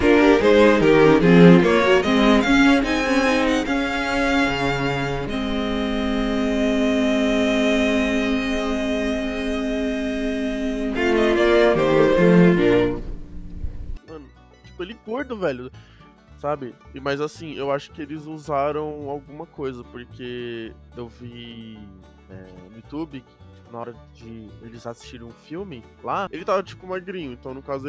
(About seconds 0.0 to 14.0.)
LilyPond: <<
  \new Staff \with { instrumentName = "violin" } { \time 4/4 \tempo 4 = 148 ais'4 c''4 ais'4 gis'4 | cis''4 dis''4 f''4 gis''4~ | gis''8 fis''8 f''2.~ | f''4 dis''2.~ |
dis''1~ | dis''1~ | dis''2. f''8 dis''8 | d''4 c''2 ais'4 | }
  \new Staff \with { instrumentName = "violin" } { \time 4/4 f'8 g'8 gis'4 g'4 f'4~ | f'8 ais'8 gis'2.~ | gis'1~ | gis'1~ |
gis'1~ | gis'1~ | gis'2. f'4~ | f'4 g'4 f'2 | }
  \new Staff \with { instrumentName = "viola" } { \time 4/4 d'4 dis'4. cis'8 c'4 | ais8 fis'8 c'4 cis'4 dis'8 cis'8 | dis'4 cis'2.~ | cis'4 c'2.~ |
c'1~ | c'1~ | c'1 | ais4. a16 g16 a4 d'4 | }
  \new Staff \with { instrumentName = "cello" } { \time 4/4 ais4 gis4 dis4 f4 | ais4 gis4 cis'4 c'4~ | c'4 cis'2 cis4~ | cis4 gis2.~ |
gis1~ | gis1~ | gis2. a4 | ais4 dis4 f4 ais,4 | }
>>